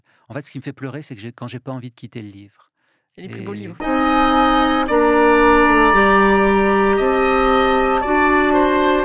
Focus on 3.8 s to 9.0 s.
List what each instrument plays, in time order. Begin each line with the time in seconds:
3.80 bassoon C4, clarinet D#4, oboe D#5, flute G#5
4.87 bassoon A#3, clarinet D4, oboe D5, flute A#5
5.67 bassoon A3
5.93 bassoon G3, clarinet G4
6.96 bassoon C4, oboe D#5, flute A5
8.00 bassoon D4, clarinet F#4, oboe D5
8.53 oboe C5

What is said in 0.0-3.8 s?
En fait, ce qui me fait pleurer, c'est que quand j'ai pas envie de quitter le livre. C'est les plus beaux livres.